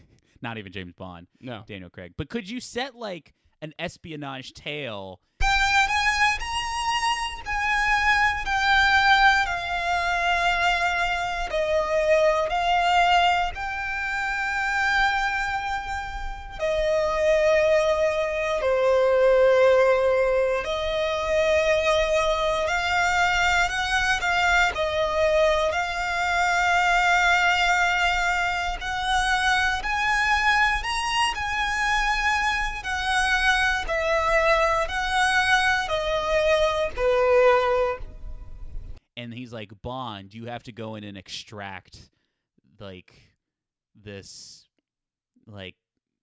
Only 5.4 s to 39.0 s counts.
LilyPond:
\new Staff \with { instrumentName = "violin" } { \time 4/4 \tempo 4 = 59 g''8 gis''8 ais''4 gis''4 g''4 | f''2 dis''4 f''4 | g''2. dis''4~ | dis''4 c''2 dis''4~ |
dis''4 f''4 fis''8 f''8 dis''4 | f''2. fis''4 | gis''4 ais''8 gis''4. fis''4 | e''4 fis''4 dis''4 b'4 | }